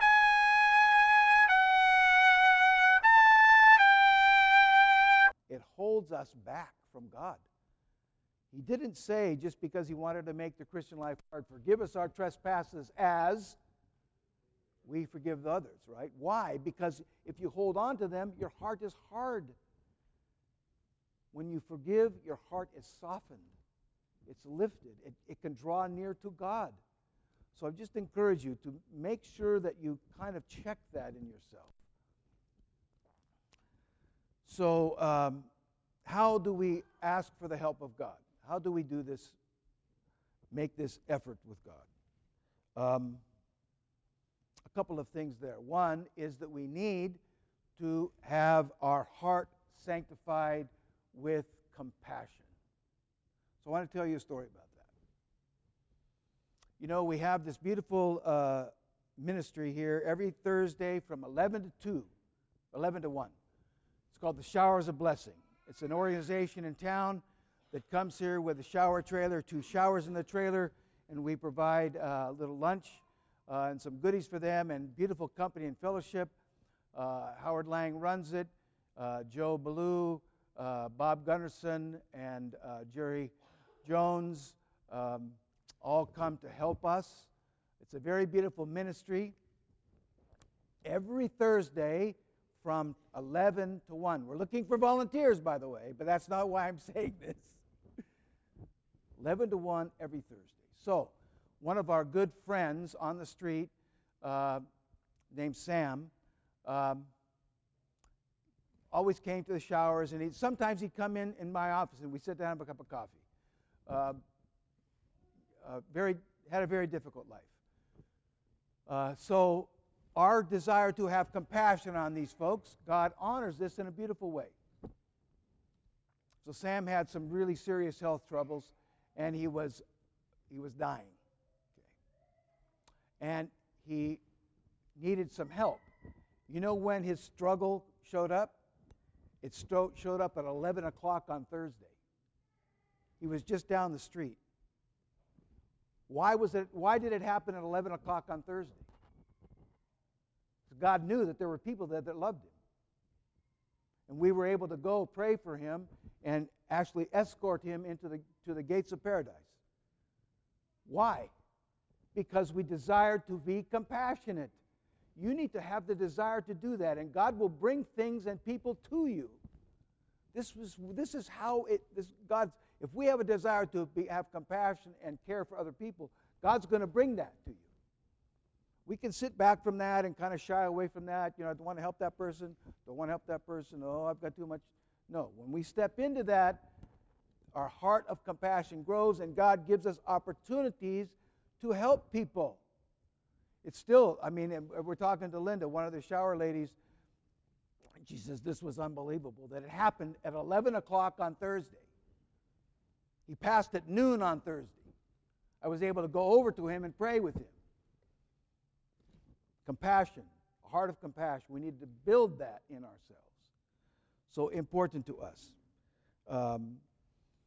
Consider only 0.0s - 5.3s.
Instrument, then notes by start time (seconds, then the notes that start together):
trumpet
0.00 G#5
1.48 F#5
3.02 A5
3.78 G5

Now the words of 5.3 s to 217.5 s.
it holds us back from God. He didn't say just because he wanted to make the Christian life hard, forgive us our trespasses as we forgive the others, right? Why? Because if you hold on to them, your heart is hard. When you forgive, your heart is softened, it's lifted, it, it can draw near to God. So I just encourage you to make sure that you kind of check that in yourself. So, um, how do we ask for the help of God? How do we do this, make this effort with God? Um, a couple of things there. One is that we need to have our heart sanctified with compassion. So I want to tell you a story about. You know, we have this beautiful uh, ministry here every Thursday from 11 to 2, 11 to 1. It's called the Showers of Blessing. It's an organization in town that comes here with a shower trailer, two showers in the trailer, and we provide uh, a little lunch uh, and some goodies for them and beautiful company and fellowship. Uh, Howard Lang runs it. Uh, Joe Ballou, uh, Bob Gunnarsson, and Jerry Jones um, all come to help us. It's a very beautiful ministry. Every Thursday from 11 to 1. We're looking for volunteers, by the way, but that's not why I'm saying this. 11 to 1 every Thursday. So, one of our good friends on the street uh, named Sam um, always came to the showers, and he, sometimes he'd come in in my office, and we'd sit down and have a cup of coffee. Uh, very, had a very difficult life. Uh, so, our desire to have compassion on these folks, God honors this in a beautiful way. So, Sam had some really serious health troubles, and he was, he was dying. Okay. And he needed some help. You know when his struggle showed up? It showed up at 11 o'clock on Thursday. He was just down the street. Why, was it, why did it happen at 11 o'clock on Thursday? God knew that there were people there that loved him. And we were able to go pray for him and actually escort him into the, to the gates of paradise. Why? Because we desire to be compassionate. You need to have the desire to do that, and God will bring things and people to you. This, was, this is how it, this, God's, if we have a desire to be, have compassion and care for other people, God's going to bring that to you. We can sit back from that and kind of shy away from that. You know, I don't want to help that person, don't want to help that person. Oh, I've got too much. No, when we step into that, our heart of compassion grows and God gives us opportunities to help people. It's still, I mean, we're talking to Linda, one of the shower ladies. She says this was unbelievable that it happened at 11 o'clock on Thursday. He passed at noon on Thursday. I was able to go over to him and pray with him. Compassion, a heart of compassion. We need to build that in ourselves. So important to us. Um,